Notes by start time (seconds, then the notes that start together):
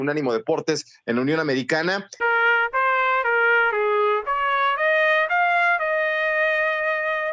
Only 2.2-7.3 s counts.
2.20 A#4
2.73 C5
3.23 A#4
3.72 G#4
4.25 C#5
4.76 D#5
5.29 F5
5.79 D#5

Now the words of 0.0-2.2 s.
Unánimo Deportes en la Unión Americana.